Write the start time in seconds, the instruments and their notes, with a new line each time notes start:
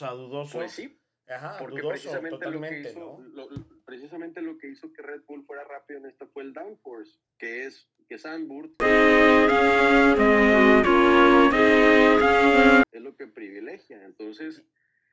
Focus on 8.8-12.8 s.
8.80 cello C4, viola D#4, clarinet G#4, trumpet D#5
9.48 viola C#4, cello C#4, trumpet F5
10.15 cello G#3, viola C4, trumpet D#5
10.51 clarinet F#4
10.82 cello A#3, viola C#4, clarinet F4, trumpet C#5
11.51 cello C4, viola D#4, clarinet G#4, trumpet D#5
12.20 cello C#4, viola C#4, trumpet F5
12.52 viola C4